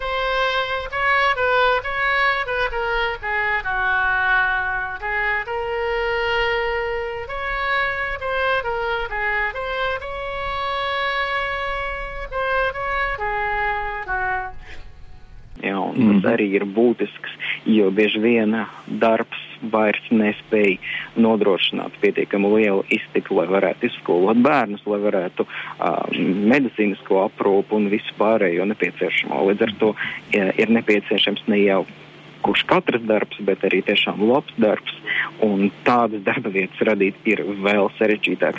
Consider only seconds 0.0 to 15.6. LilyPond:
\new Staff \with { instrumentName = "oboe" } { \time 4/4 \tempo 4 = 132 c''2 cis''4 b'4 | cis''4. b'8 ais'4 gis'4 | fis'2. gis'4 | ais'1 |
cis''2 c''4 ais'4 | gis'4 c''4 cis''2~ | cis''2. c''4 | cis''4 gis'2 fis'4 | }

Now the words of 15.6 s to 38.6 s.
Ja, mm. Tas arī ir būtisks, jo bieži vien darbs vairs nespēja nodrošināt pietiekami lielu iztiku, lai varētu izskolot bērnus, lai varētu uh, medicīnisko aprūpu un visu pārējo nepieciešamo. Līdz ar to ja, ir nepieciešams ne jau kurš katrs darbs, bet arī tiešām labs darbs. Un tādas darba vietas radīt ir vēl sarežģītāk.